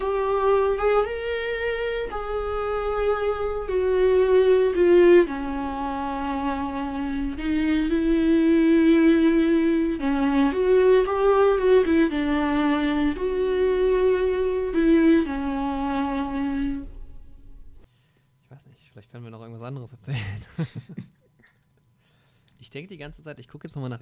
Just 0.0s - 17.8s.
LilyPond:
\new Staff \with { instrumentName = "viola" } { \time 4/4 \tempo 4 = 114 g'4. gis'8 ais'2 | gis'2. fis'4~ | fis'4 f'4 cis'2~ | cis'2 dis'4 e'4~ |
e'2. cis'4 | fis'4 g'4 fis'8 e'8 d'4~ | d'4 fis'2. | e'4 cis'2. | }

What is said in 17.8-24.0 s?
Ich weiß nicht, vielleicht können wir noch irgendwas anderes erzählen. ich denke die ganze Zeit, ich gucke jetzt nochmal nach.